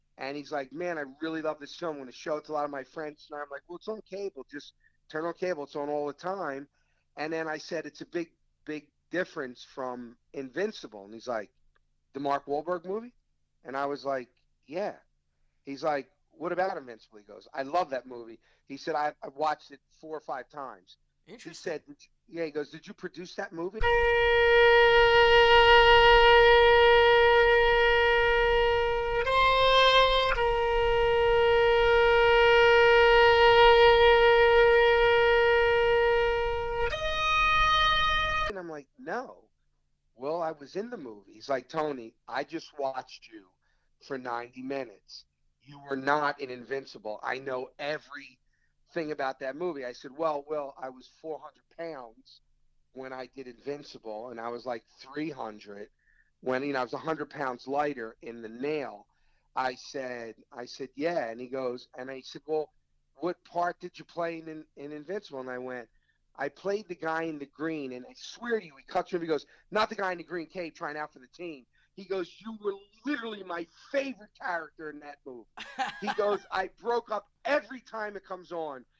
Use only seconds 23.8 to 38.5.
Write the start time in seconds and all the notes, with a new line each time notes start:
23.82 A#4
29.25 C5
30.36 A#4
36.91 D#5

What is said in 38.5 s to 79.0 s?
And I'm like, no. Well, I was in the movie. He's like, Tony, I just watched you for 90 minutes. You were not in Invincible. I know everything about that movie. I said, well, well, I was 400 pounds when I did Invincible, and I was like 300 when, you know, I was 100 pounds lighter in the nail. I said, I said, yeah. And he goes, and I said, well, what part did you play in, in Invincible? And I went, I played the guy in the green, and I swear to you, he cuts him. He goes, not the guy in the green cape trying out for the team. He goes, you were literally my favorite character in that movie. He goes, I broke up every time it comes on.